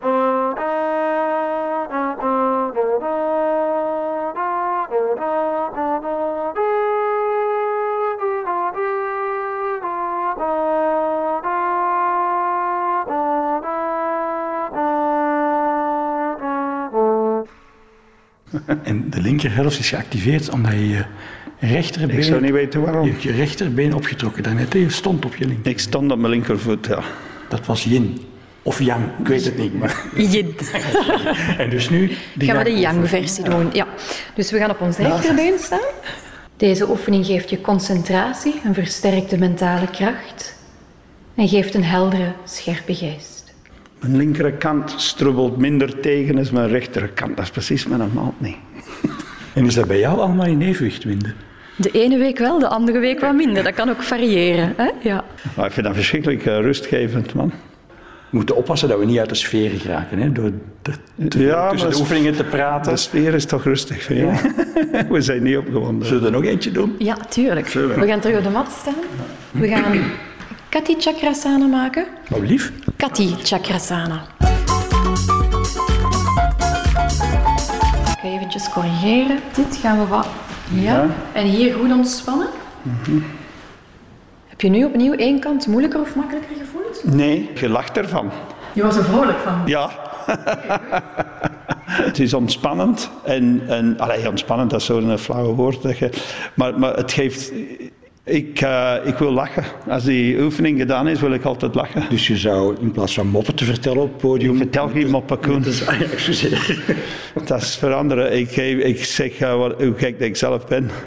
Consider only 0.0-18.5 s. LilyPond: \new Staff \with { instrumentName = "trombone" } { \time 4/4 \tempo 4 = 110 c'4 dis'2~ dis'8 cis'8 | c'4 ais8 dis'2~ dis'8 | f'4 ais8 dis'4 d'8 dis'4 | gis'2. g'8 f'8 |
g'2 f'4 dis'4~ | dis'4 f'2. | d'4 e'2 d'4~ | d'2 cis'4 a4 | }